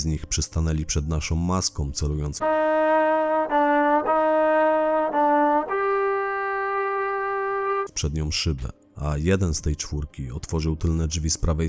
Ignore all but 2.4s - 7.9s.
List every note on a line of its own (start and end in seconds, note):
2.40 3.49 D#4
3.49 4.04 D4
4.06 5.11 D#4
5.11 5.66 D4
5.69 7.87 G4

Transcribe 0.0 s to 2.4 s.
z nich przystanęli przed naszą maską, celując